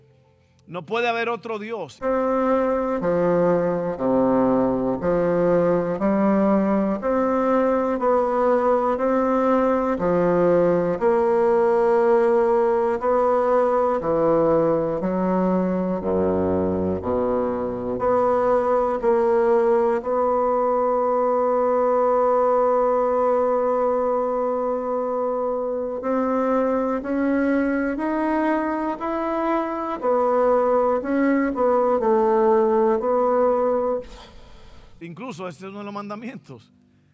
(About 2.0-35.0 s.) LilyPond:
\new Staff \with { instrumentName = "bassoon" } { \time 4/4 \tempo 4 = 60 c'4 f4 c4 f4 | g4 c'4 b4 c'4 | f4 ais2 b4 | e4 fis4 fis,4 b,4 |
b4 ais4 b2~ | b1 | c'4 cis'4 dis'4 e'4 | b4 cis'8 b8 a4 b4 | }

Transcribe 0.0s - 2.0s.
No puede haber otro Dios.